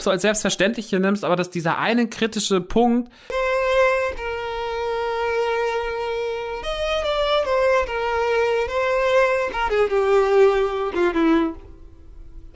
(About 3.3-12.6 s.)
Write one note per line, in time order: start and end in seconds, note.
3.30 4.12 C5
4.16 6.63 A#4
6.63 7.04 D#5
7.04 7.45 D5
7.45 7.86 C5
7.86 8.68 A#4
8.68 9.50 C5
9.52 9.69 A#4
9.69 9.90 G#4
9.90 10.92 G4
10.94 11.13 F4
11.13 11.54 E4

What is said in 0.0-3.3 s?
so als selbstverständlich hier nimmst, aber dass dieser eine kritische Punkt,